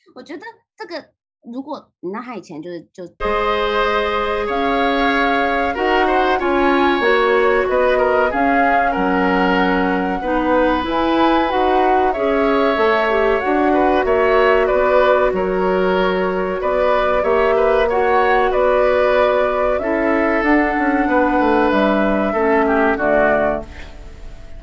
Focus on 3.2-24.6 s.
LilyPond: <<
  \new Staff \with { instrumentName = "flute" } { \time 4/4 \tempo 4 = 94 dis''2 f''2 | fis''4 gis''4 cis''4 dis''4 | f''4 fis''2. | gis''4 fis''4 e''2 |
fis''4 e''4 d''4 cis''4~ | cis''4 d''4 e''4 fis''4 | d''2 e''4 fis''4~ | fis''4 e''2 d''4 | }
  \new Staff \with { instrumentName = "oboe" } { \time 4/4 c''2 cis''2 | ais'8 c''8 cis''2 b'8 ais'8 | gis'4 ais'2 b'4~ | b'2 cis''2~ |
cis''8 b'8 cis''4 b'4 ais'4~ | ais'4 b'4 cis''8 b'8 cis''4 | b'2 a'2 | b'2 a'8 g'8 fis'4 | }
  \new Staff \with { instrumentName = "clarinet" } { \time 4/4 gis'1 | fis'4 f'4 fis'2 | cis'2. dis'4 | e'4 fis'4 gis'4 a'8 g'8 |
fis'1~ | fis'2 g'4 fis'4~ | fis'2 e'4 d'4~ | d'2 cis'4 a4 | }
  \new Staff \with { instrumentName = "bassoon" } { \time 4/4 gis2 cis'2 | dis'4 cis'4 ais4 b4 | cis'4 fis2 b4 | e'4 dis'4 cis'4 a4 |
d'4 ais4 b4 fis4~ | fis4 b4 ais2 | b2 cis'4 d'8 cis'8 | b8 a8 g4 a4 d4 | }
>>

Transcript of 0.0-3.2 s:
我觉得这个，如果你知道他以前就是就